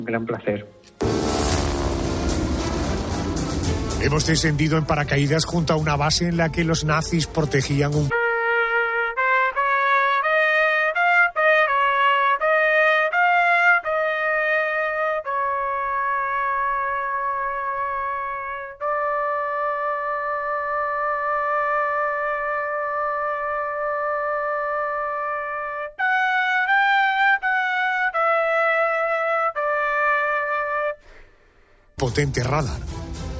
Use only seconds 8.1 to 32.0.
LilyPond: \new Staff \with { instrumentName = "trumpet" } { \time 4/4 \tempo 4 = 84 ais'4. c''8 cis''4 dis''4 | f''8 dis''8 cis''4 dis''4 f''4 | dis''2 cis''2~ | cis''2. d''4~ |
d''1~ | d''1~ | d''4 fis''4 g''4 fis''4 | e''2 d''2 | }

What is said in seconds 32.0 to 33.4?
potente radar.